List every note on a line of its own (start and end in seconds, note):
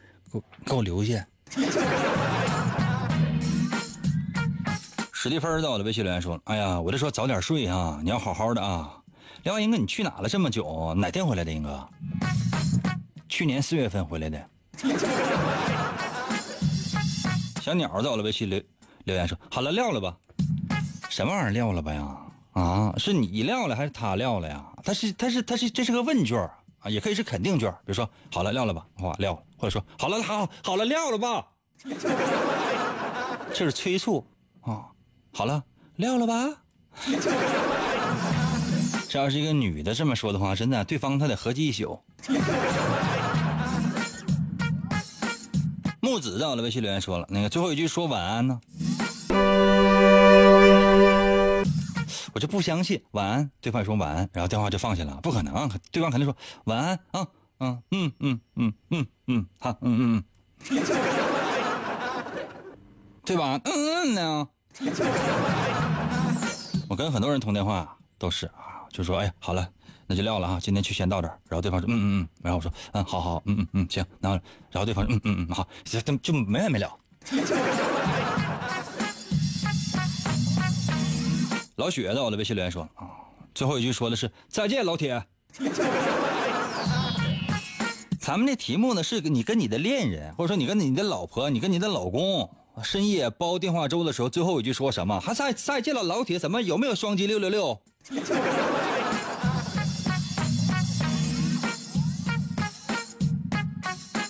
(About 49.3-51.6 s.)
49.30 51.64 G3
49.30 51.64 G4
49.30 51.64 B4
49.30 51.64 D5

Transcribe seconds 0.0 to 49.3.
我给我留下。史蒂芬在我的微信留言说：“哎呀，我就说早点睡啊，你要好好的啊。”另外，英哥，你去哪了这么久？哪天回来的，英哥？去年四月份回来的。小鸟在我的微信留留言说：“好了，撂了吧。”什么玩意儿撂了吧呀？啊，是你撂了还是他撂了呀？他是他是他是这是个问卷啊，也可以是肯定卷。比如说，好了，撂了吧，哇撂了，或者说，好了，好好了，撂了吧。这是催促啊。好了，撂了吧。这要是一个女的这么说的话，真的，对方他得合计一宿。木子在我的微信留言说了，那个最后一句说晚安呢，